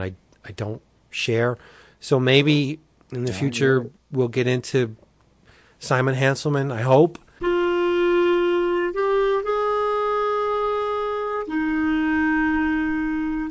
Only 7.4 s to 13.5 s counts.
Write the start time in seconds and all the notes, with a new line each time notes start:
7.41 F4
8.93 G4
9.43 G#4
11.47 D#4